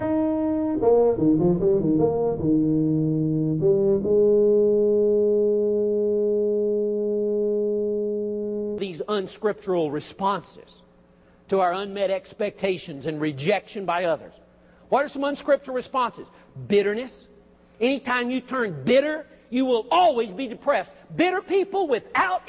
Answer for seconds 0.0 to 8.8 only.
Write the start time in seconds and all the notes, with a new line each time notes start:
0.00 D#4
0.81 A#3
1.17 D#3
1.39 F3
1.60 G3
1.80 D#3
1.98 A#3
2.39 D#3
3.60 G3
4.03 G#3